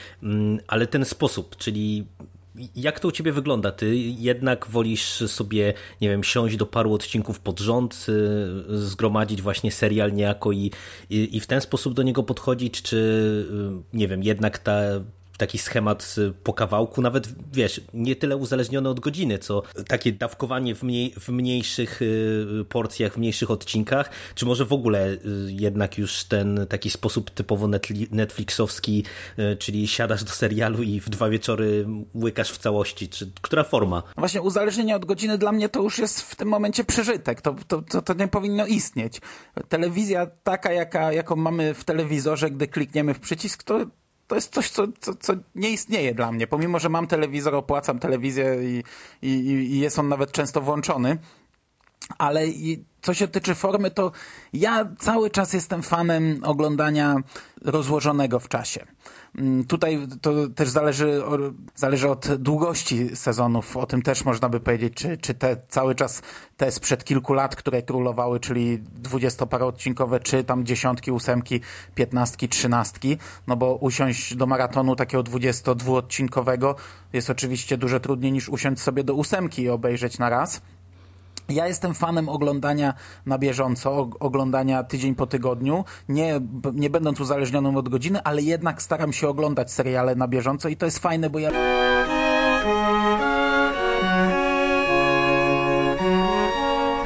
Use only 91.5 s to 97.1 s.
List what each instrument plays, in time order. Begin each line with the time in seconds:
91.50 cello B3, saxophone F#4, violin D#5, oboe G5
92.04 cello C4, saxophone D#4, oboe G#5
92.61 cello G#3, saxophone G#4, oboe D#5
93.18 cello C#4, violin C#5, oboe F5
93.73 cello A#3, saxophone F#4, oboe F#5
94.01 cello F#3
94.29 cello C#4, oboe G#5
94.84 cello C#3, saxophone F4
95.97 cello F#3, saxophone F#4, oboe A#5
96.24 cello G#3
96.49 cello A#3, saxophone C#4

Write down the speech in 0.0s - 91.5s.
mm, ale ten sposób, czyli jak to u ciebie wygląda? Ty jednak wolisz sobie, nie wiem, siąść do paru odcinków pod rząd, y, zgromadzić właśnie serial niejako i, i, i w ten sposób do niego podchodzić, czy y, nie wiem, jednak ta taki schemat po kawałku, nawet wiesz, nie tyle uzależnione od godziny, co takie dawkowanie w, mniej, w mniejszych y, porcjach, w mniejszych odcinkach, czy może w ogóle y, jednak już ten taki sposób typowo Netflixowski, y, czyli siadasz do serialu i w dwa wieczory łykasz w całości, czy która forma? Właśnie uzależnienie od godziny dla mnie to już jest w tym momencie przeżytek, to, to, to, to nie powinno istnieć. Telewizja taka, jaka, jaką mamy w telewizorze, gdy klikniemy w przycisk, to to jest coś, co, co, co nie istnieje dla mnie. Pomimo, że mam telewizor, opłacam telewizję i, i, i jest on nawet często włączony, ale co się tyczy formy, to ja cały czas jestem fanem oglądania rozłożonego w czasie. Mm, tutaj to też zależy, zależy od długości sezonów. O tym też można by powiedzieć, czy, czy te cały czas te sprzed kilku lat, które królowały, czyli dwudziestoparoodcinkowe, czy tam dziesiątki, ósemki, piętnastki, trzynastki. No bo usiąść do maratonu takiego dwudziestodwuodcinkowego jest oczywiście dużo trudniej niż usiąść sobie do ósemki i obejrzeć na raz. Ja jestem fanem oglądania na bieżąco, oglądania tydzień po tygodniu, nie, nie będąc uzależnionym od godziny, ale jednak staram się oglądać seriale na bieżąco i to jest fajne, bo ja